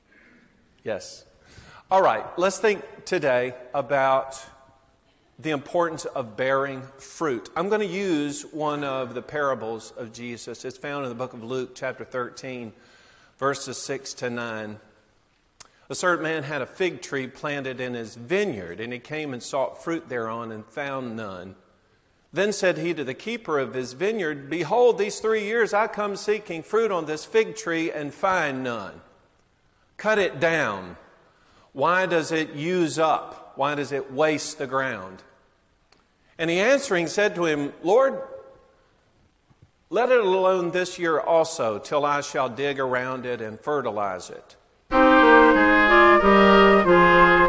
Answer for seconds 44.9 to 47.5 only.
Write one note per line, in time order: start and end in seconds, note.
44.91 45.21 C4
44.91 45.87 D#4
44.91 45.54 G4
44.91 45.89 C5
45.21 45.53 A#3
45.54 46.19 G#3
45.54 46.19 G#4
45.87 46.20 F4
45.87 46.21 D5
46.19 46.85 G3
46.19 46.83 G4
46.19 46.84 A#4
46.19 46.84 D#5
46.83 47.49 F3
46.83 47.49 F4
46.83 47.49 G#4
46.83 47.49 C5